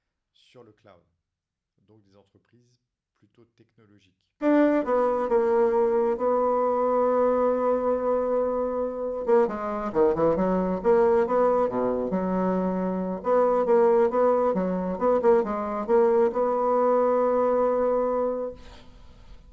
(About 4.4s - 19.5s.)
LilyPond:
\new Staff \with { instrumentName = "bassoon" } { \time 4/4 \tempo 4 = 136 d'4 b4 ais2 | b1~ | b2. ais8 gis8~ | gis8 dis8 e8 fis4 ais4 b8~ |
b8 b,4 fis2~ fis8 | b4 ais4 b4 fis4 | b8 ais8 gis4 ais4 b4~ | b1 | }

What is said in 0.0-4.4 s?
sur le cloud. Donc des entreprises plutôt technologiques.